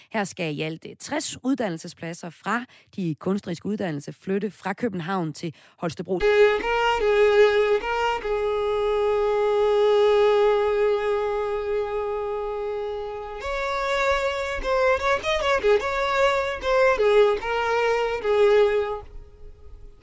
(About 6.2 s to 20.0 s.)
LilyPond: \new Staff \with { instrumentName = "violin" } { \time 4/4 \tempo 4 = 150 gis'4 ais'4 gis'2 | ais'4 gis'2.~ | gis'1~ | gis'1~ |
gis'2 cis''2~ | cis''4 c''4 cis''8 dis''8 cis''8 gis'8 | cis''2 c''4 gis'4 | ais'2 gis'2 | }